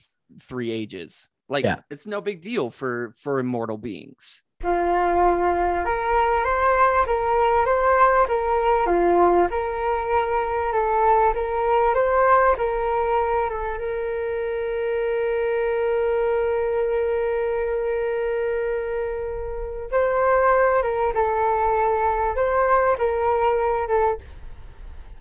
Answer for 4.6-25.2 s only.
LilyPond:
\new Staff \with { instrumentName = "flute" } { \time 4/4 \tempo 4 = 98 f'2 ais'4 c''4 | ais'4 c''4 ais'4 f'4 | ais'2 a'4 ais'4 | c''4 ais'4. a'8 ais'4~ |
ais'1~ | ais'1~ | ais'4 c''4. ais'8 a'4~ | a'4 c''4 ais'4. a'8 | }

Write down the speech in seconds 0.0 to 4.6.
th- three ages like Yeah. it's no big deal for for immortal beings